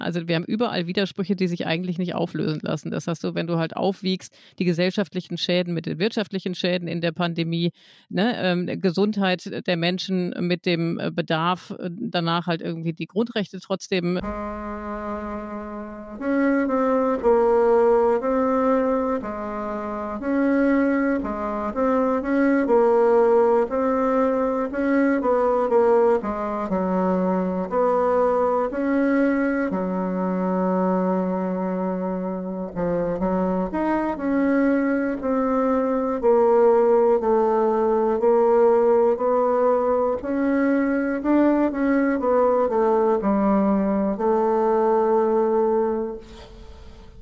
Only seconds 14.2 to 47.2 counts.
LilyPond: \new Staff \with { instrumentName = "bassoon" } { \time 4/4 \tempo 4 = 60 gis2 cis'8 c'8 ais4 | c'4 gis4 cis'4 gis8 c'8 | cis'8 ais4 c'4 cis'8 b8 ais8 | gis8 fis4 b4 cis'4 fis8~ |
fis2~ fis8 f8 fis8 dis'8 | cis'4 c'4 ais4 a4 | ais4 b4 cis'4 d'8 cis'8 | b8 a8 g4 a2 | }